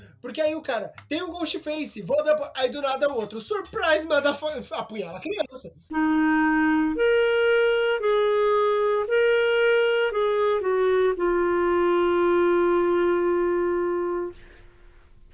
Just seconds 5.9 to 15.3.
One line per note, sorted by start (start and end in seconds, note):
5.90 6.95 D#4
6.95 8.00 A#4
8.00 9.05 G#4
9.07 10.11 A#4
10.11 10.61 G#4
10.61 11.13 F#4
11.16 14.32 F4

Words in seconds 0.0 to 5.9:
porque aí o cara tem um Ghostface, vou abrir a po- aí do nada o outro, surprise, motherfucker, apunhala a criança.